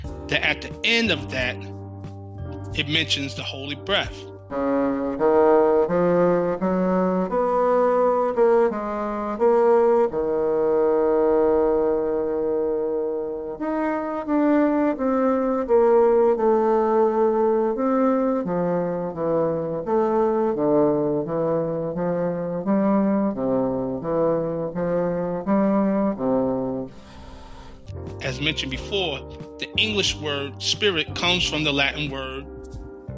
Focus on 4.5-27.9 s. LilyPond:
\new Staff \with { instrumentName = "bassoon" } { \time 4/4 \tempo 4 = 86 cis4 dis4 f4 fis4 | b4. ais8 gis4 ais4 | dis1~ | dis4 dis'4 d'4 c'4 |
ais4 a2 c'4 | f4 e4 a4 d4 | e4 f4 g4 c4 | e4 f4 g4 c4 | }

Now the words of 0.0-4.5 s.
that at the end of that, it mentions the holy breath.